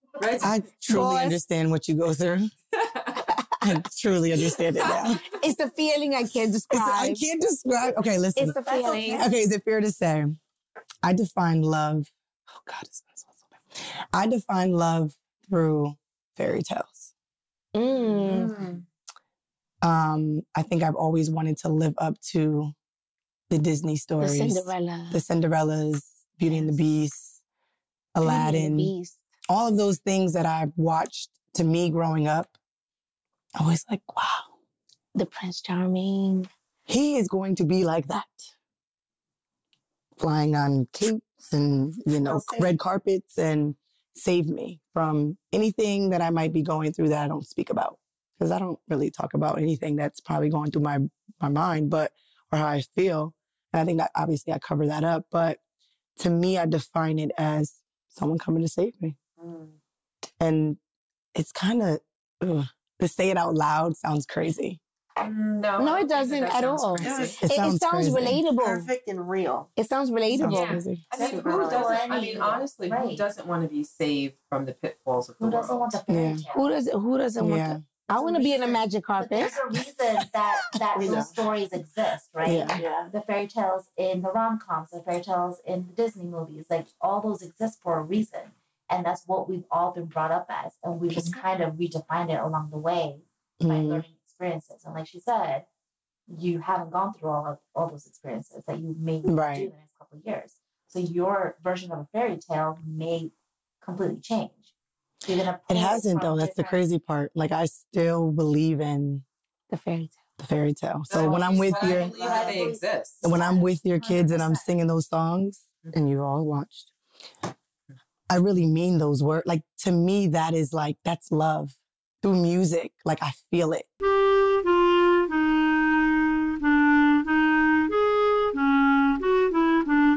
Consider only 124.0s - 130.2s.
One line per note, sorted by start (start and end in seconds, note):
124.00 124.63 G4
124.63 125.27 F4
125.27 126.58 D#4
126.60 127.24 D4
127.24 127.89 D#4
127.89 128.53 G#4
128.53 129.18 C#4
129.19 129.50 F#4
129.50 129.83 E4
129.85 130.16 D4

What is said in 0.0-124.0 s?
Right? I truly Boss. understand what you go through. I truly understand it now. It's the feeling I can't It's, I describe. can't describe. Okay, listen. It's the That's feeling. okay. Okay, is it fair to say I define love? Oh God, it's gonna sound so bad. I define love through fairy tales. Mm. Um, I think I've always wanted to live up to the Disney The stories, Cinderella. the Cinderellas, Beauty and the Beast, and the Aladdin, Beast. all of those things that I've watched to me growing up. I was like, wow, The Prince Charming. he is going to be like that. Flying on capes and, you know, Okay. red carpets and save me from anything that I might be going through that I don't speak about. Because I don't really talk about anything that's probably going through my, my mind, but, or how I feel. And I think that obviously I cover that up. But to me, I define it as someone coming to save me. Mm. And it's kind of, to say it out loud sounds crazy. No, No, it doesn't at all. crazy. It It, it sounds sounds relatable. Perfect and real. It sounds Sounds relatable. Yeah. I mean, who doesn't? I mean, honestly, who doesn't want to be saved from the pitfalls of the Who doesn't want the fairy Yeah. tale? Who does who doesn't Yeah. want that? I want to be in a magic But carpet. there's a reason that that We know. those stories exist, right? Yeah. Yeah. The fairy tales in the rom coms, the fairy tales in the Disney movies, like all those exist for a reason. And that's what we've all been brought up as. And we just kind of redefined it along the way by Mm. learning experiences. And like she said, you haven't gone through all of all those experiences that you may Right. do in the next couple of years. So your version of a fairy tale may completely change. So you're gonna It hasn't though. That's the crazy part. Like I still believe in The fairy tale. the fairy tale. So No, when I'm with but I your believe they exist. when I'm with your kids and I'm singing those songs and you've all watched, I really mean those words. Like to me, that is like that's love through music. Like I feel it.